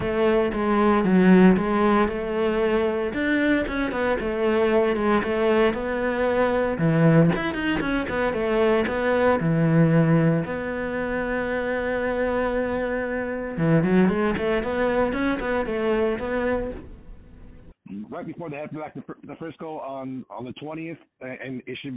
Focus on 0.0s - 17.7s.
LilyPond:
\new Staff \with { instrumentName = "cello" } { \time 4/4 \tempo 4 = 115 a4 gis4 fis4 gis4 | a2 d'4 cis'8 b8 | a4. gis8 a4 b4~ | b4 e4 e'8 dis'8 cis'8 b8 |
a4 b4 e2 | b1~ | b2 e8 fis8 gis8 a8 | b4 cis'8 b8 a4 b4 | }